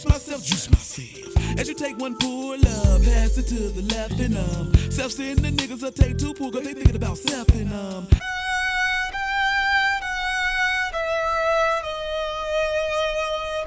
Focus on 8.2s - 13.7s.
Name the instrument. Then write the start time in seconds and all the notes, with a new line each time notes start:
violin
8.20 F#5
9.13 G5
10.01 F#5
10.92 E5
11.82 D#5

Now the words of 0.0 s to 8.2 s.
myself, juice myself. As you take one pull up, pass it to the left and um. Self sending the niggas will take two pull, cause they thinking about self and um.